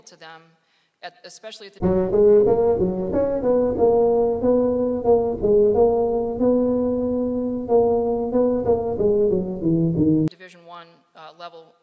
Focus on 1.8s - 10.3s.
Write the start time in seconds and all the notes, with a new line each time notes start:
1.82 F#3
2.11 G#3
2.46 A#3
2.78 F#3
3.12 C#4
3.42 B3
3.77 A#3
4.41 B3
5.04 A#3
5.42 G#3
5.74 A#3
6.39 B3
7.68 A#3
8.32 B3
8.65 A#3
8.98 G#3
9.29 F#3
9.61 E3
9.96 D#3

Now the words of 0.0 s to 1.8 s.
to them, at, especially at the